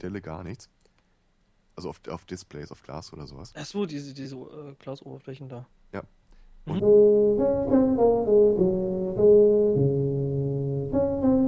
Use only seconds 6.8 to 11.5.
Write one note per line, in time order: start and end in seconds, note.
6.80 7.38 G#3
7.38 7.67 C#4
7.70 7.97 C4
7.97 8.25 A#3
8.25 8.55 G#3
8.57 9.16 F#3
9.17 9.75 G#3
9.75 10.92 C#3
10.92 11.21 C#4
11.21 11.48 C4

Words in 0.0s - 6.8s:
Delle, gar nichts. Also auf, auf Displays, auf Glas oder sowas. Ach so, diese, diese äh, Glasoberflächen da. Ja. Und Mhm.